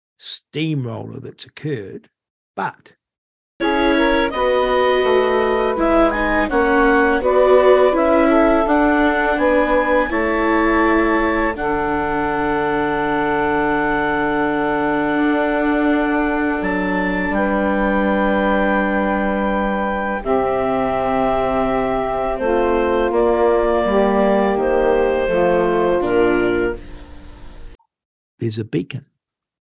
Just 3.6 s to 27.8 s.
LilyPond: <<
  \new Staff \with { instrumentName = "clarinet" } { \time 4/4 \tempo 4 = 83 cis''4 dis''2 e''8 gis''8 | fis''4 d''4 e''4 fis''4 | gis''4 a''2 fis''4~ | fis''1~ |
fis''2 a''4 g''4~ | g''2. e''4~ | e''2 c''4 d''4~ | d''4 c''2 ais'4 | }
  \new Staff \with { instrumentName = "saxophone" } { \time 4/4 gis'8 ais'8 b'2. | cis''4 b'4. a'4. | b'4 cis''2 a'4~ | a'1~ |
a'2. b'4~ | b'2. g'4~ | g'2 f'2 | g'2 f'2 | }
  \new Staff \with { instrumentName = "viola" } { \time 4/4 e'4 fis'2 e'8 dis'8 | cis'4 fis'4 e'4 d'4~ | d'4 e'2 d'4~ | d'1~ |
d'1~ | d'2. c'4~ | c'2. ais4~ | ais2 a4 d'4 | }
  \new Staff \with { instrumentName = "bassoon" } { \time 4/4 cis'4 b4 a4 gis4 | ais4 b4 cis'4 d'4 | b4 a2 d4~ | d1 |
d'2 fis4 g4~ | g2. c4~ | c2 a4 ais4 | g4 dis4 f4 ais,4 | }
>>